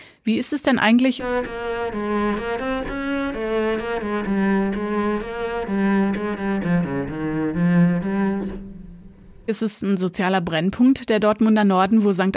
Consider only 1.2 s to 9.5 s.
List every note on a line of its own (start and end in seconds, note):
1.20 1.43 B3
1.45 1.92 A#3
1.92 2.37 G#3
2.37 2.59 A#3
2.59 2.82 C4
2.88 3.34 C#4
3.34 3.79 A3
3.79 4.01 A#3
4.01 4.24 G#3
4.26 4.72 G3
4.75 5.21 G#3
5.21 5.67 A#3
5.67 6.14 G3
6.15 6.37 G#3
6.37 6.61 G3
6.64 6.84 F3
6.84 7.07 C#3
7.08 7.54 D#3
7.54 8.01 F3
8.01 8.48 G3